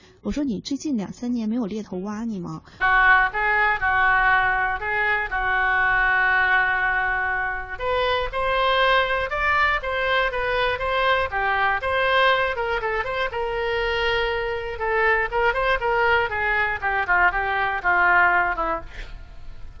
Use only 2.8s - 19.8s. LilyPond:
\new Staff \with { instrumentName = "oboe" } { \time 4/4 \tempo 4 = 120 fis'4 gis'4 fis'2 | gis'4 fis'2.~ | fis'2 b'4 c''4~ | c''4 d''4 c''4 b'4 |
c''4 g'4 c''4. ais'8 | a'8 c''8 ais'2. | a'4 ais'8 c''8 ais'4 gis'4 | g'8 f'8 g'4 f'4. e'8 | }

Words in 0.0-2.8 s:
我说你最近两三年没有猎头挖你吗？